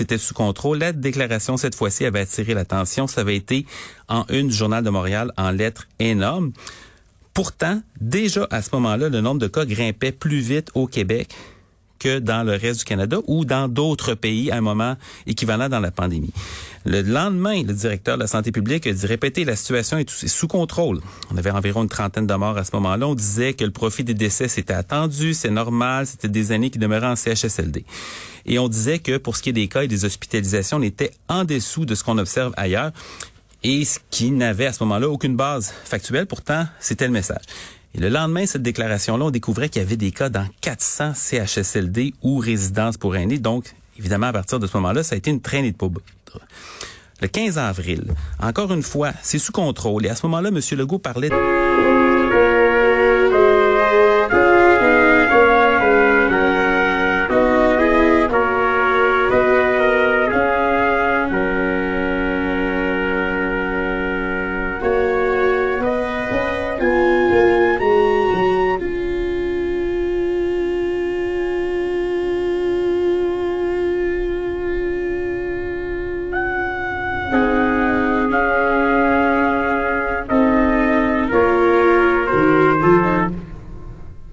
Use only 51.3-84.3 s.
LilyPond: <<
  \new Staff \with { instrumentName = "trumpet" } { \time 4/4 \tempo 4 = 60 cis''2 dis''4 f''4~ | f''4 fis''4 dis''4 cis''4 | dis''4 f''4 fis''2~ | fis''2.~ fis''8 gis''8~ |
gis''8 ais''4 gis''2~ gis''8~ | gis''1~ | gis''4 fis''2 f''4~ | f''4 dis''4 cis''4 c''4 | }
  \new Staff \with { instrumentName = "trumpet" } { \time 4/4 gis'4 ais'4 c''4 gis'4 | cis''8 b'8 ais'4 fis'8 gis'8 ais'4 | b'8 ais'8 gis'4 ais'2~ | ais'4. cis''4 dis''4 cis''8~ |
cis''1~ | cis''1~ | cis''2 gis'2~ | gis'4 a'4 ais'4. a'8 | }
  \new Staff \with { instrumentName = "viola" } { \time 4/4 f'4. fis'4 gis'8 f'8 dis'8 | cis'2 dis'8 e'8 fis'4~ | fis'4 cis'2.~ | cis'4. fis'4 b'4 f'8~ |
f'8 fis'4 f'2~ f'8~ | f'1~ | f'2 dis'4 cis'4~ | cis'4 dis'4 f'4 fis'8 f'16 dis'16 | }
  \new Staff \with { instrumentName = "tuba" } { \time 4/4 cis'8 c'8 ais4 gis4 cis'8 b8 | ais8 gis8 fis4 b4 ais4 | b4 cis'4 fis2~ | fis4. ais4 b8 cis'8 b8 |
ais8 gis8 fis8 cis'2~ cis'8~ | cis'1~ | cis'2 c'4 cis'4~ | cis'4 c'4 ais4 dis8 f8 | }
>>